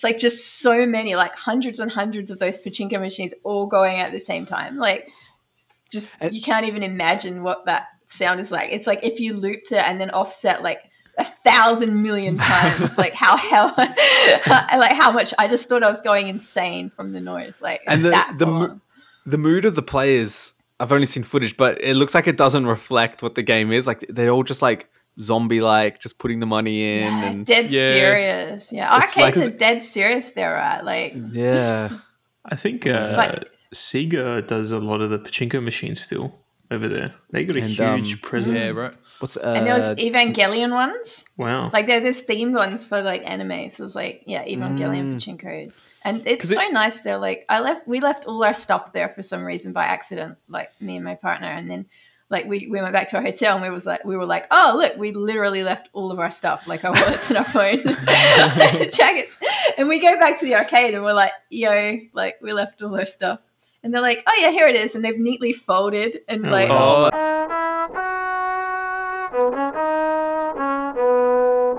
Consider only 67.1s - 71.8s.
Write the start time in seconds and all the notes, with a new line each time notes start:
67.12 D#4
67.49 E4
67.95 F#4
69.31 B3
69.53 C#4
69.74 D#4
70.56 C#4
70.94 B3